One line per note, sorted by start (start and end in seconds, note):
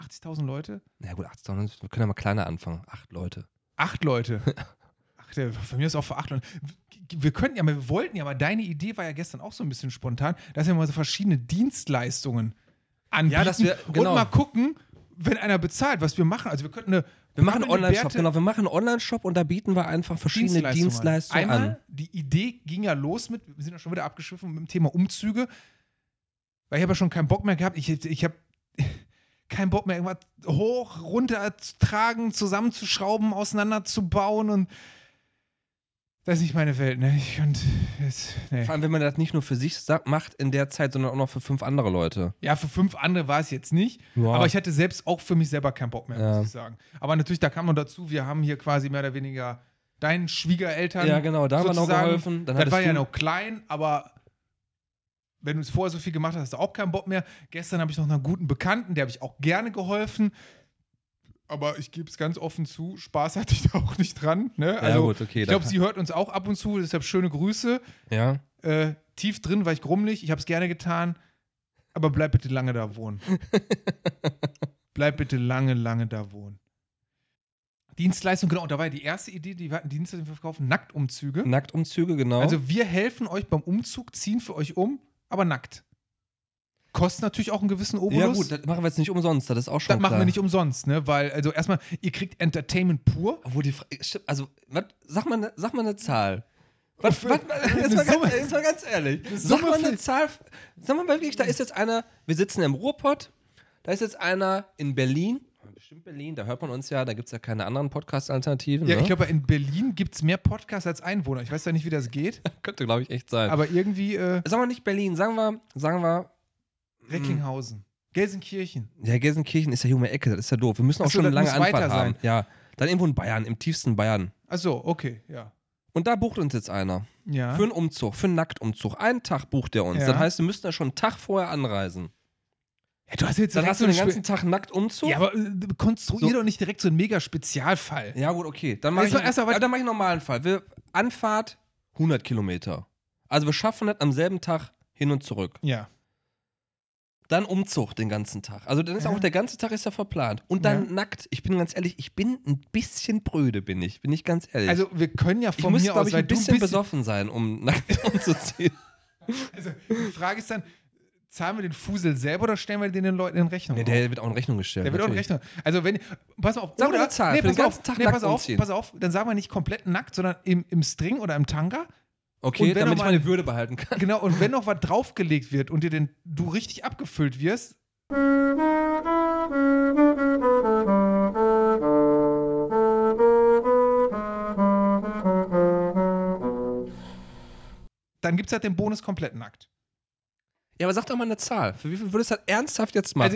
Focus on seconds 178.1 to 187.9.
178.10 178.56 C#4
178.56 179.02 D#4
179.04 179.49 E4
179.49 179.94 C#4
179.94 180.15 D4
180.15 180.38 C#4
180.40 180.62 B3
180.62 180.85 A3
180.85 181.31 G3
181.33 181.78 A3
181.78 182.68 D3
182.68 183.15 A3
183.17 183.62 A#3
183.62 184.08 B3
184.10 184.55 G#3
184.55 185.01 G3
185.01 185.22 G#3
185.22 185.46 F#3
185.50 185.93 F3
185.93 186.38 F#3
186.38 186.85 B2